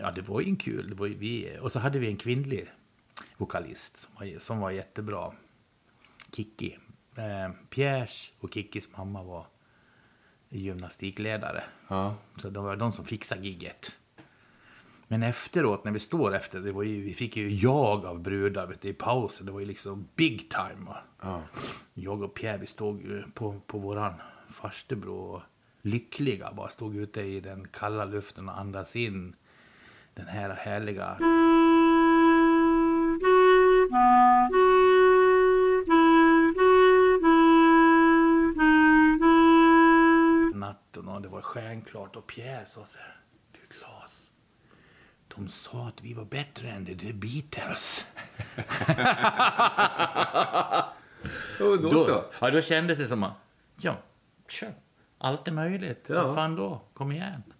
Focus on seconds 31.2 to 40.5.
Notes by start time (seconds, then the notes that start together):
31.20 E4
33.20 F#4
33.89 B3
34.49 F#4
35.86 E4
36.55 F#4
37.19 E4
38.55 D#4
39.18 E4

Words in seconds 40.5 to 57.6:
natten. Och det var stjärnklart. Och Pierre sa så här. Du Claes. De sa att vi var bättre än The Beatles. Och då, så. Ja, då kändes det som att, ja, kör. Allt är möjligt. Ja. Vad fan då? Kom igen.